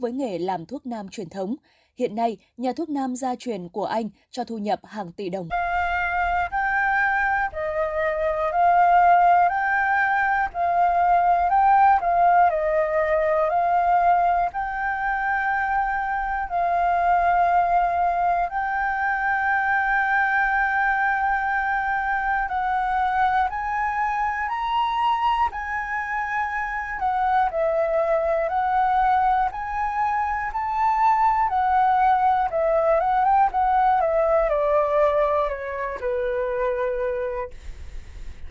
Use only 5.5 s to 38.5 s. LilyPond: \new Staff \with { instrumentName = "flute" } { \time 4/4 \tempo 4 = 60 f''4 g''4 dis''4 f''4 | g''4 f''4 g''8 f''8 dis''4 | f''4 g''2 f''4~ | f''4 g''2.~ |
g''4 fis''4 gis''4 ais''4 | gis''4. fis''8 e''4 fis''4 | gis''4 a''4 fis''4 e''8 fis''16 g''16 | fis''8 e''8 d''4 cis''8 b'4. | }